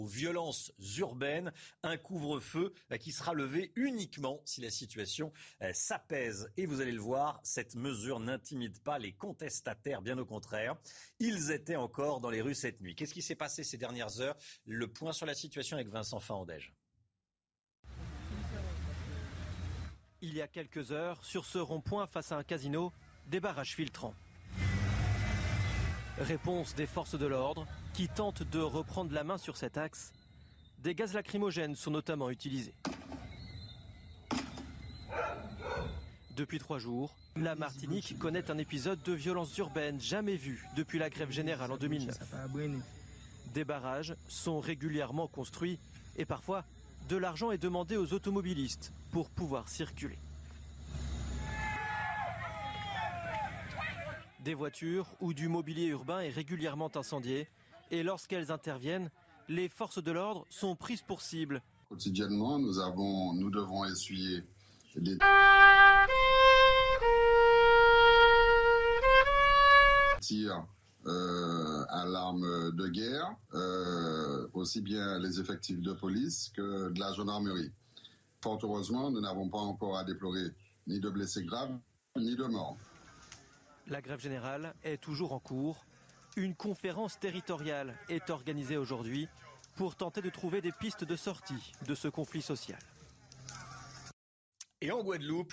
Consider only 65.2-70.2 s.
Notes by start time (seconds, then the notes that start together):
65.20 G4
66.08 C5
67.01 A#4
69.02 C5
69.24 C#5